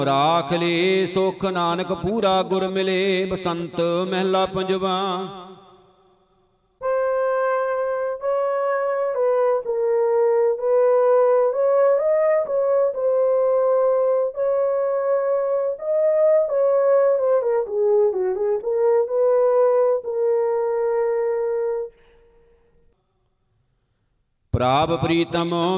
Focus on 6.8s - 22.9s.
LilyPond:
\new Staff \with { instrumentName = "horn" } { \time 4/4 \tempo 4 = 127 c''2. cis''4~ | cis''4 b'4 ais'2 | b'2 cis''4 dis''4 | cis''4 c''2. |
cis''2. dis''4~ | dis''8 cis''4. c''8 ais'8 gis'4 | fis'8 gis'8 ais'4 b'2 | ais'1 | }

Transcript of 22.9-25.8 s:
ਪ੍ਰਾਪ ਪ੍ਰੀਤਮ